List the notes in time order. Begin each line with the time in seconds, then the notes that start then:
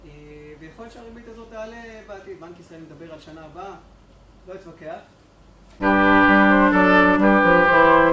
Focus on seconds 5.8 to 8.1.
5.80 G2 D4 G4 B4
6.27 G3
6.49 C5
6.71 F#3 A4 D5
7.18 G3 G4 B4
7.44 F3
7.66 E3 E4 C5